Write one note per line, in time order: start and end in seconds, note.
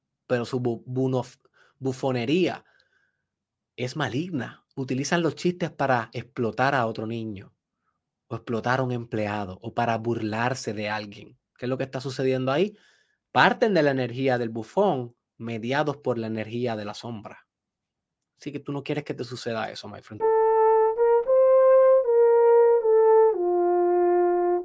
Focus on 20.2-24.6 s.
20.20 20.96 A4
20.96 21.22 A#4
21.26 22.04 C5
22.04 22.81 A#4
22.81 23.33 A4
23.33 24.63 F4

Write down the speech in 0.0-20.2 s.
pero su bufonería es maligna. Utilizan los chistes para explotar a otro niño, o explotar a un empleado, o para burlarse de alguien. ¿Qué es lo que está sucediendo ahí? Parten de la energía del bufón, mediados por la energía de la sombra. Así que tú no quieres que te suceda eso, my friend.